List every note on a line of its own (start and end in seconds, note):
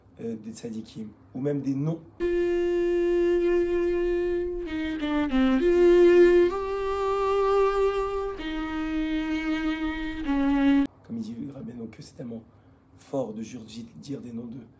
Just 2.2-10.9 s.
2.20 4.66 F4
4.66 4.97 D#4
5.00 5.30 D4
5.30 5.60 C4
5.60 6.50 F4
6.50 8.35 G4
8.38 10.24 D#4
10.25 10.86 C#4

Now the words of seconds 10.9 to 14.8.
comme il dit Rabbi, donc que c'est tellement fort de dire des noms de,